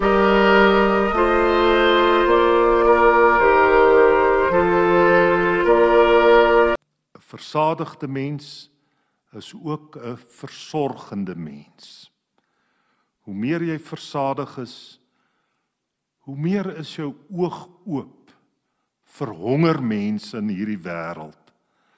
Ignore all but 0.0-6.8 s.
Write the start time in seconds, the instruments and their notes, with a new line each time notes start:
0.00 bassoon G3, clarinet G4, oboe A#4, flute D#5
1.11 bassoon A3, clarinet F4, oboe C5
2.26 bassoon A#3, flute D5
2.85 oboe A#4
3.39 bassoon D#3, clarinet G4, flute C5
4.49 bassoon F3, clarinet F4, oboe A4
5.64 bassoon A#3, oboe A#4, flute D5